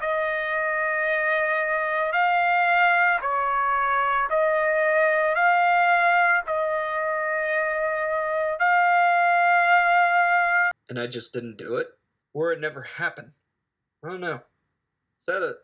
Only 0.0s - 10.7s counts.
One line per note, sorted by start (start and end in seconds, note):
0.00 2.12 D#5
2.12 3.19 F5
3.21 4.29 C#5
4.30 5.35 D#5
5.35 6.42 F5
6.46 8.59 D#5
8.59 10.71 F5